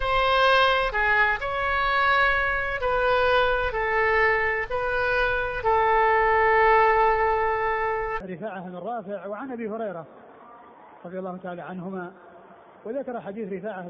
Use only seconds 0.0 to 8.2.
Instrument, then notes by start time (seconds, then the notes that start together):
oboe
0.00 C5
0.92 G#4
1.40 C#5
2.80 B4
3.72 A4
4.70 B4
5.63 A4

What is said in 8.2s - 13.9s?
رفاعة بن رافع وعن أبي هريرة رضي الله تعالى عنهما. وذكر حديث رفاعة